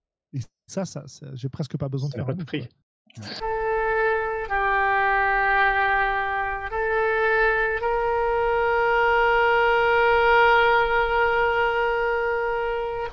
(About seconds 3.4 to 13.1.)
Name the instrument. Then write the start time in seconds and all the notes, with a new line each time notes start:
oboe
3.40 A4
4.48 G4
6.70 A4
7.80 A#4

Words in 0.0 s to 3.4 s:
et ça, ça, ça- j'ai presque pas besoin de faire un prix.